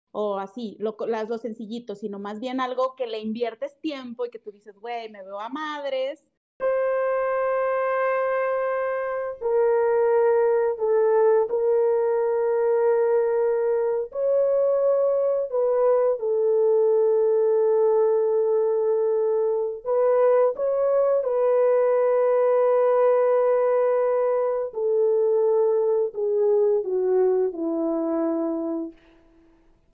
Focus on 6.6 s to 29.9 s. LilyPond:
\new Staff \with { instrumentName = "horn" } { \time 4/4 \tempo 4 = 86 c''1 | ais'2 a'4 ais'4~ | ais'2~ ais'8. cis''4~ cis''16~ | cis''8. b'4 a'2~ a'16~ |
a'2. b'4 | cis''4 b'2.~ | b'2 a'2 | gis'4 fis'4 e'2 | }